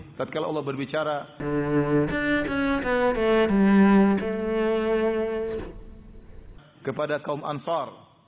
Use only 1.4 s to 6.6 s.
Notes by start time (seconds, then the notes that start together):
1.40 D3
2.10 D4
2.47 C#4
2.83 B3
3.15 A3
3.48 G3
4.20 A3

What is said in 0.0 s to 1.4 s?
Tatkala Allah berbicara